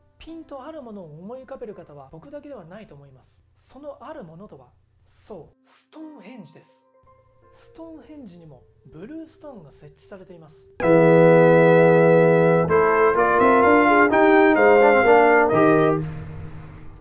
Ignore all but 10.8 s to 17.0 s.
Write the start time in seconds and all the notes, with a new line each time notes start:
10.80 E3 B3 G#4 E5
12.68 A3 E4 A4 C5
13.15 A#3 F4 A#4 D5
13.39 C4 E5
13.62 D4 F5
13.87 G#4
14.10 D#4 G4 G5
14.55 G#3 C5 F5
14.81 D4
14.92 C4
15.03 A#3 D4 A#4
15.48 D#3 G4 D#5